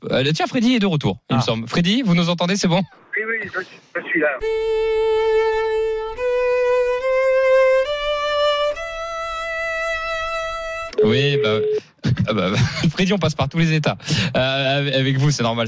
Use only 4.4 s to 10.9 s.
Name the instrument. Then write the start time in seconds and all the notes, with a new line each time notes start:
violin
4.41 A4
6.16 B4
7.00 C5
7.85 D5
8.75 E5